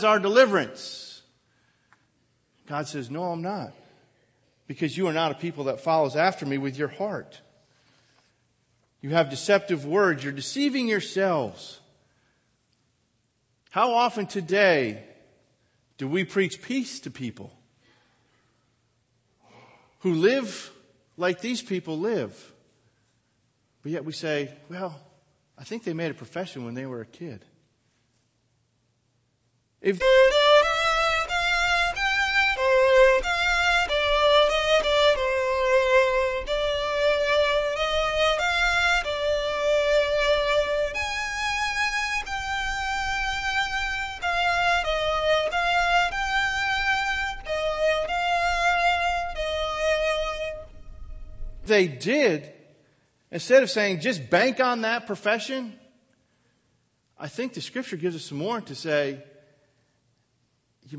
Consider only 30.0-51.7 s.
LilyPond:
\new Staff \with { instrumentName = "violin" } { \time 4/4 \tempo 4 = 93 c''8 d''8 e''4 f''4 g''4 | c''4 f''4 d''4 dis''8 d''8 | c''2 d''2 | dis''4 f''4 d''2~ |
d''4 gis''2 g''4~ | g''2 f''4 dis''4 | f''4 g''2 dis''4 | f''2 dis''2 | }